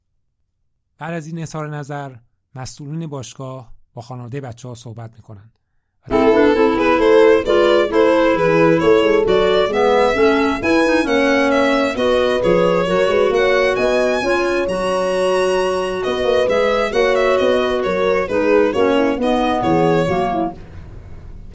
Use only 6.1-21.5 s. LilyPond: <<
  \new Staff \with { instrumentName = "violin" } { \time 4/4 \tempo 4 = 133 a'4. b'8 c''4 d''4 | c''4 b'4 cis''4 d''4 | e''2 gis''4 fis''4 | e''4 dis''4 cis''2 |
fis''4 gis''2 ais''4~ | ais''2 dis''4 e''4 | fis''8 e''8 dis''4 cis''4 b'4 | cis''4 dis''4 cis''2 | }
  \new Staff \with { instrumentName = "horn" } { \time 4/4 e'4 a'8 gis'8 a'4 b'4 | a'4 gis'4 a'2 | b'4 a'4 b'4 cis''4~ | cis''4 b'2 ais'8 b'8 |
cis''4 dis''4 cis''2~ | cis''2 b'2 | cis''4. b'8 ais'4 gis'4 | fis'8 e'8 dis'4 gis'4 fis'8 e'8 | }
  \new Staff \with { instrumentName = "clarinet" } { \time 4/4 c'8 d'8 e'2 f'4 | e'2. fis'4 | b4 cis'4 e'8 dis'8 cis'4~ | cis'4 fis'4 gis'4 fis'4~ |
fis'2 f'4 fis'4~ | fis'2. gis'4 | fis'2. dis'4 | cis'4 b2 ais4 | }
  \new Staff \with { instrumentName = "tuba" } { \time 4/4 a8 b8 c'8 b8 a4 gis4 | a4 e4 a8 gis8 fis4 | gis4 a4 e'4 ais4~ | ais4 b4 f4 fis8 gis8 |
ais4 b4 cis'4 fis4~ | fis2 b8 ais8 gis4 | ais4 b4 fis4 gis4 | ais4 b4 e4 fis4 | }
>>